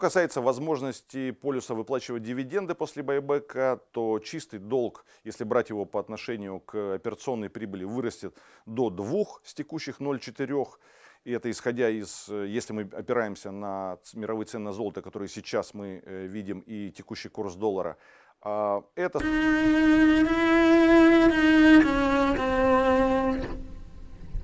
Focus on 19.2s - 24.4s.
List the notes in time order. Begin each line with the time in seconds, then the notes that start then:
19.20 D#4
20.25 E4
21.30 D#4
21.83 C#4
22.37 C4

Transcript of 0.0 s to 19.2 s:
касается возможности полюса выплачивать дивиденды после байбека, то чистый долг, если брать его по отношению к операционной прибыли, вырастет до 2 с текущих 0,4 и это исходя из, э, если мы опираемся на мировые цены на золото, которые сейчас мы э, видим, и текущий курс доллара, а, это,